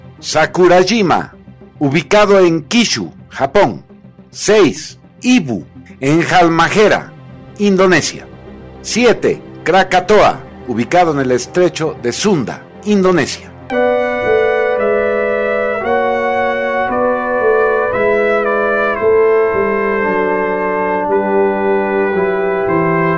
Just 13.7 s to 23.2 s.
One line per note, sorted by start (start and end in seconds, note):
13.70 14.23 B3
13.70 15.80 B4
13.70 15.82 D5
13.70 14.77 F#5
14.25 14.77 A3
14.77 15.82 G#3
14.77 15.84 E5
15.80 16.87 A#3
15.80 17.90 F#4
15.80 16.88 C#5
15.80 16.90 F#5
16.88 17.40 B3
16.88 18.99 B4
16.88 17.93 D5
17.40 17.92 A3
17.92 18.99 G#3
17.92 20.01 E4
17.92 18.45 E5
18.45 18.95 D5
18.95 19.52 A3
18.95 21.08 A4
18.95 21.06 C5
19.53 20.06 G3
20.01 21.08 F#3
20.01 22.11 D4
21.08 22.13 G3
21.08 23.18 G4
21.08 22.68 B4
22.13 22.66 F#3
22.13 23.18 E4
22.67 23.18 E3
22.67 23.18 C5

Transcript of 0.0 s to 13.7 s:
Sakurajima, ubicado en Kishu, Japón. 6. Ibu, en Halmahera, Indonesia. 7. Krakatoa, ubicado en el estrecho de Sunda, Indonesia.